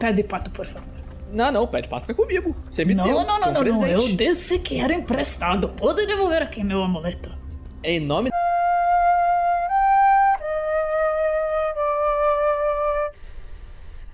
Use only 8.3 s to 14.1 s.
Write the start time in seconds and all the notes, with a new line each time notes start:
8.30 F5
9.68 G5
10.40 D#5
11.75 D5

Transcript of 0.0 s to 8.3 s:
o pé de pato, por favor. Não, não, o pé de pato fica comigo. Você me não, deu. não, não, foi um não, não, presente. eu disse que era emprestado. Pode devolver aqui meu amuleto. Em nome